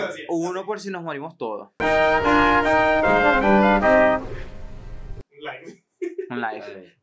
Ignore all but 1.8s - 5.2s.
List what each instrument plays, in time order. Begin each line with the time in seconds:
1.80 trombone D#4, double bass D#4, oboe A#4, trumpet G5
2.23 double bass D4, trombone F4, trumpet G#5
2.63 double bass D#4, trombone D#4, trumpet G5
3.02 double bass G#3, oboe C5, trumpet F5
3.23 trombone D4
3.33 trombone C4
3.41 double bass G3, trombone D4, oboe B4, trumpet G5
3.61 trumpet F5
3.80 double bass C4, trombone D#4, oboe G4, trumpet D#5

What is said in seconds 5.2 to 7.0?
Un like. Un live.